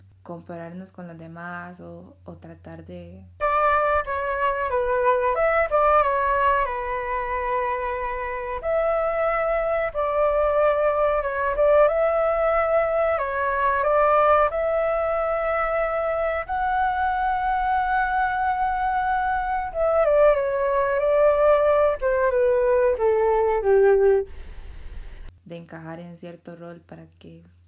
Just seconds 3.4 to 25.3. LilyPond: \new Staff \with { instrumentName = "flute" } { \time 4/4 \tempo 4 = 92 d''4 cis''4 b'4 e''8 d''8 | cis''4 b'2. | e''2 d''2 | cis''8 d''8 e''2 cis''4 |
d''4 e''2. | fis''1~ | fis''4 e''8 d''8 cis''4 d''4~ | d''8 c''8 b'4 a'4 g'4 | }